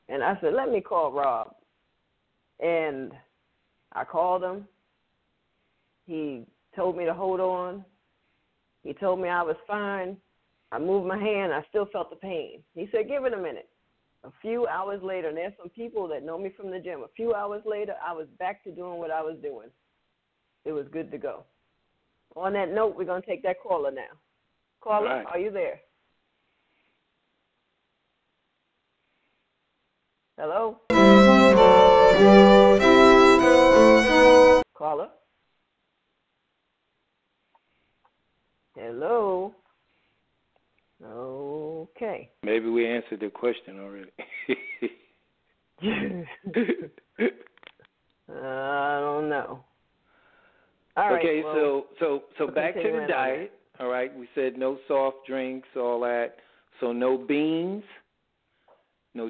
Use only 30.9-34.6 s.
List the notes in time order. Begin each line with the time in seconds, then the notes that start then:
30.90 G3 E4 C5 E5
31.23 C4
31.52 F#3 A4 D5
32.15 G3 G4 B4
32.78 C4 E4 G4 E5
33.39 B3 C5 F#5
33.75 A3
34.02 B3 D#4 B4